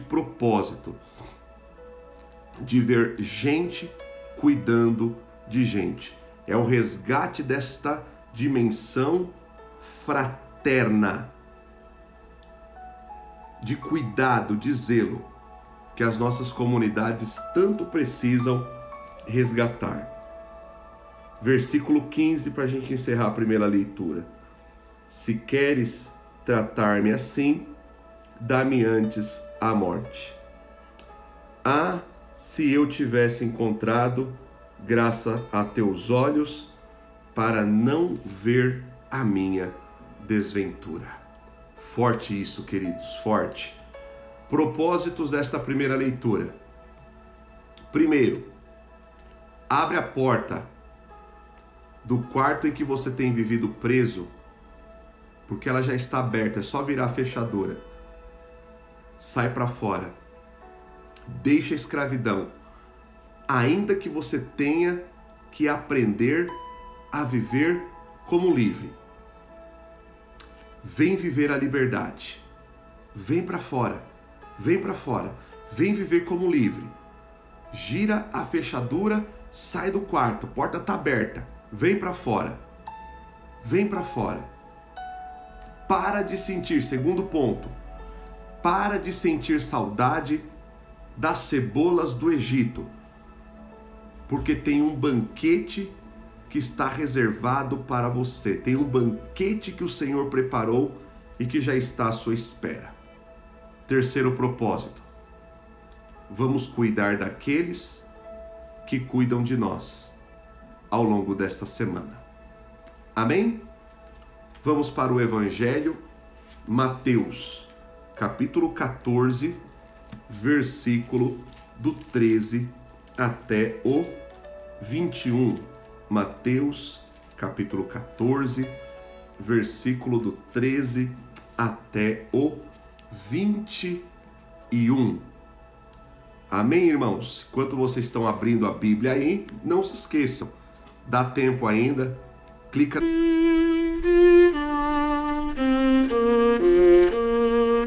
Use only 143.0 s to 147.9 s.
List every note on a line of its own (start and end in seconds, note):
143.00 144.02 E4
144.03 144.52 F4
144.52 145.55 D4
145.56 146.08 C4
146.10 146.60 A#3
146.60 147.11 F3
147.11 147.87 A#3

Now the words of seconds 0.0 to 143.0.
propósito de ver gente cuidando de gente. É o resgate desta dimensão fraterna de cuidado, de zelo que as nossas comunidades tanto precisam resgatar. Versículo 15 para a gente encerrar a primeira leitura. Se queres tratar-me assim, dá-me antes a morte. Ah, se eu tivesse encontrado graça a teus olhos, para não ver a minha desventura. Forte isso, queridos, forte. Propósitos desta primeira leitura. Primeiro, abre a porta do quarto em que você tem vivido preso, porque ela já está aberta, é só virar a fechadura. Sai para fora. Deixa a escravidão ainda que você tenha que aprender a viver como livre. Vem viver a liberdade. Vem para fora. Vem para fora. Vem viver como livre. Gira a fechadura, sai do quarto, porta está aberta. Vem para fora. Vem para fora. Para de sentir, segundo ponto. Para de sentir saudade das cebolas do Egito porque tem um banquete que está reservado para você. Tem um banquete que o Senhor preparou e que já está à sua espera. Terceiro propósito: vamos cuidar daqueles que cuidam de nós ao longo desta semana. Amém? Vamos para o Evangelho, Mateus, capítulo 14, versículo do 13 até o 21. Mateus, capítulo 14, versículo do 13 até o 21. Amém, irmãos? Enquanto vocês estão abrindo a Bíblia aí, não se esqueçam, dá tempo ainda, clica